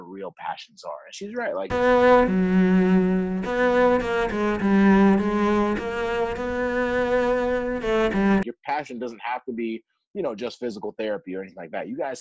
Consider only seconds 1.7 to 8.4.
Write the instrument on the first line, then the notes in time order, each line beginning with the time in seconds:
cello
1.70 B3
2.27 F#3
3.44 B3
4.00 A#3
4.30 G#3
4.60 G3
5.18 G#3
5.78 A#3
6.36 B3
7.81 A3
8.13 G3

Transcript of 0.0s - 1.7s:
real passions are. And she's right. Like